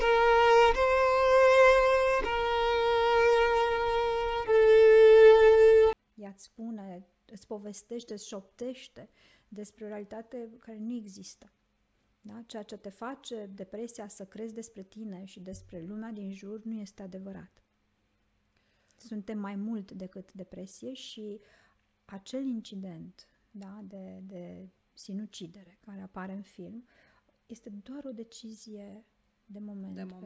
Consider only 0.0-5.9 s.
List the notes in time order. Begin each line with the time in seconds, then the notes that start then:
0.00 A#4
0.74 C5
2.24 A#4
4.45 A4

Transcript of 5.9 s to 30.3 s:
Ea îți spune, îți povestește, îți șoptește despre o realitate care nu există. Da? Ceea ce te face depresia să crezi despre tine și despre lumea din jur nu este adevărat. Suntem mai mult decât depresie și acel incident da, de, de sinucidere care apare în film este doar o decizie de moment, De moment.